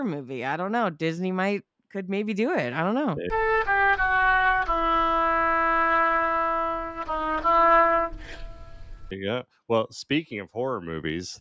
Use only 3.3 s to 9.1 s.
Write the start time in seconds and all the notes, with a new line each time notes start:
3.30 A4
3.66 G4
3.97 F#4
4.67 E4
7.06 D#4
7.43 E4